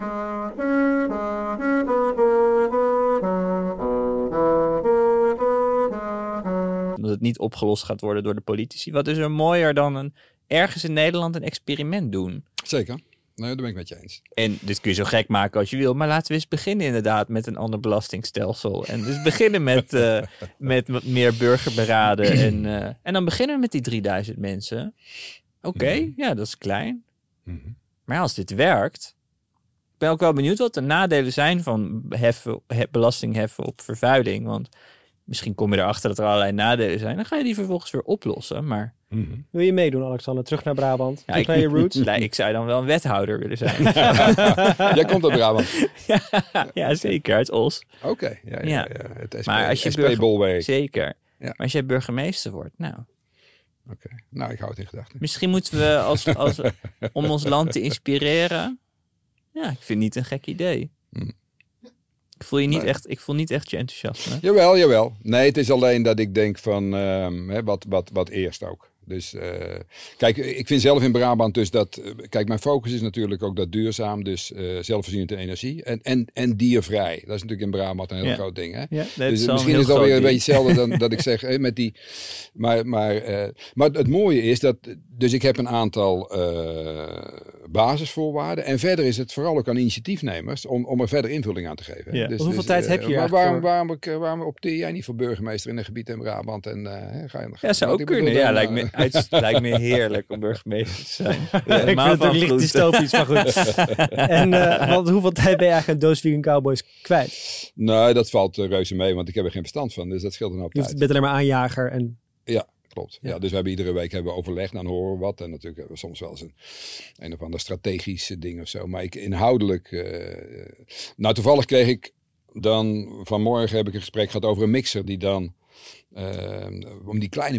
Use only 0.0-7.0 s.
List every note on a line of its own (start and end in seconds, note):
0.00 0.51 G#3
0.57 1.08 C#4
1.08 1.58 G#3
1.58 1.85 C#4
1.86 2.12 B3
2.16 2.69 A#3
2.69 3.20 B3
3.20 3.74 F#3
3.77 4.30 B2
4.30 4.82 E3
4.82 5.36 A#3
5.37 5.89 B3
5.89 6.43 G#3
6.43 6.96 F#3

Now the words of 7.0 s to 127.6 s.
en dat het niet opgelost gaat worden door de politici. Wat is er mooier dan een, ergens in Nederland een experiment doen? Zeker. Nee, daar ben ik met je eens. En dit kun je zo gek maken als je wil. Maar laten we eens beginnen inderdaad met een ander belastingstelsel. En dus beginnen met, eh, met wat meer burgerberaden. En, eh, en dan beginnen we met die 3000 mensen. Oké, ja, dat is klein. Mhm. Maar als dit werkt... Ik ben ook wel benieuwd wat de nadelen zijn van heffen, he- belasting heffen op vervuiling. Want misschien kom je erachter dat er allerlei nadelen zijn. Dan ga je die vervolgens weer oplossen. Maar Wil je meedoen, Alexander? Terug naar Brabant. ja, terug ik, naar je roots. ik zou dan wel een wethouder willen zijn. Jij komt uit Brabant. ja, zeker. Uit Os. Oké. Ja, ja, Ja. ja. Het SP, Maar als je SP burger- Bolweg. Zeker. Ja. Maar als jij burgemeester wordt, nou, Oké. Nou, ik hou het in gedachten. misschien moeten we als, als, om ons land te inspireren. Ja, ik vind het niet een gek idee. Hmm. Ik voel je niet Nee. echt, ik voel niet echt je enthousiasme. Jawel, jawel. Nee, het is alleen dat ik denk van, hè, wat, wat, wat eerst ook. Dus eh, kijk, ik vind zelf in Brabant dus dat. eh, Kijk, mijn focus is natuurlijk ook dat duurzaam, dus eh zelfvoorzienend energie. En, en, en diervrij. Dat is natuurlijk in Brabant een heel Ja. groot ding. Hè? Ja. Dus is misschien is het alweer een beetje hetzelfde dan dat ik zeg. Met die, maar, maar, maar het mooie is dat. Dus ik heb een aantal basisvoorwaarden. En verder is het vooral ook aan initiatiefnemers om, om er verder invulling aan te geven. Ja. Dus, Hoeveel dus, tijd eh, heb je hier maar waarom, voor? waarom, waarom opteer jij niet voor burgemeester in een gebied in Brabant? En, eh, ga je, Ja, zou ook ik kunnen. Ja, dan, lijkt eh, me, uit, lijkt me heerlijk om burgemeester te zijn. ik Helemaal vind het licht dystopisch, maar goed. en eh, want hoeveel tijd ben je eigenlijk aan Doos Vegan Cowboys kwijt? Nee, dat valt eh, reuze mee, want ik heb er geen verstand van. Dus dat scheelt een hoop Je bent alleen maar aanjager en Ja, klopt. Ja. Ja. dus we hebben iedere week hebben we overleg, dan horen we wat. En natuurlijk hebben we soms wel eens een, een of ander strategische ding of zo. Maar ik inhoudelijk... eh, nou, toevallig kreeg ik dan... Vanmorgen heb ik een gesprek gehad over een mixer die dan... eh, om die kleine